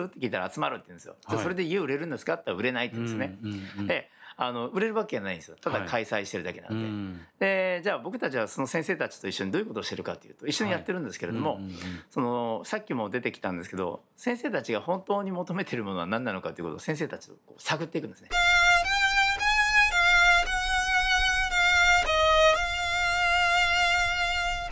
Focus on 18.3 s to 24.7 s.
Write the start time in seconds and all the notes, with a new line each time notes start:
18.31 F5
18.84 G5
19.39 G#5
19.91 F5
20.46 F#5
21.50 F5
22.05 D#5
22.54 F5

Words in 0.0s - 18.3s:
って聞いたら集まるって言うんですよ、はい、それで家売れるんですか？って言ったら売れないって言うんですね、であの売れるわけはないんですよ。ただ開催してるだけなんで、はいうん、でじゃあ僕たちはその先生たちと一緒にどういうことをしてるかというと一緒にやってるんですけれども、はいうんうん、そのさっきも出てきたんですけど先生たちが本当に求めてるものは何なのかということを先生たちとこう探っていくんですね。